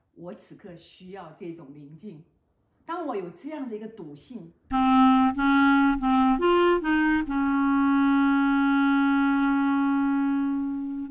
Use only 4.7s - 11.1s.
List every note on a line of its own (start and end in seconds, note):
4.71 5.34 C4
5.34 5.98 C#4
5.98 6.38 C4
6.38 6.80 F4
6.80 7.23 D#4
7.26 11.10 C#4